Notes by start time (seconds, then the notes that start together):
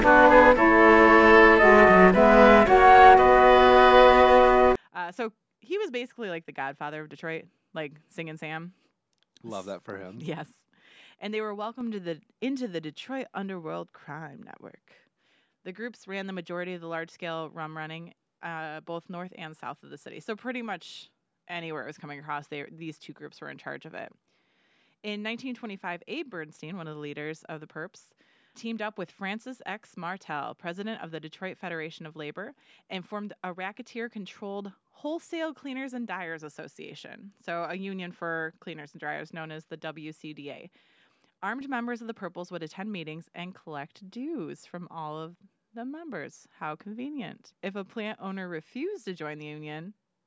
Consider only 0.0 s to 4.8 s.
0.00 B3 D4 F#4 B4
0.28 G#4
0.54 A3 E4 A4 C#5
1.58 G#3 F#4 D#5
1.88 F#3
2.12 G#3 B3 B4 E5
2.65 A#3 F#4 C#5 F#5
3.17 B3 B4 D#5